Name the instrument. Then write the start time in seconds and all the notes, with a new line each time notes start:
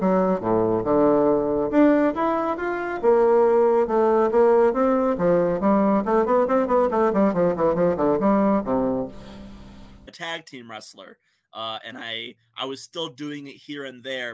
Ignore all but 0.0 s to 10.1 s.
bassoon
0.00 F#3
0.40 A2
0.84 D3
1.71 D4
2.15 E4
2.57 F4
3.02 A#3
3.87 A3
4.31 A#3
4.73 C4
5.17 F3
5.60 G3
6.05 A3
6.25 B3
6.47 C4
6.67 B3
6.90 A3
7.13 G3
7.33 F3
7.55 E3
7.74 F3
7.96 D3
8.19 G3
8.64 C3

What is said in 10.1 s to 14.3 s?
a tag team wrestler, uh, and I I was still doing it here and there,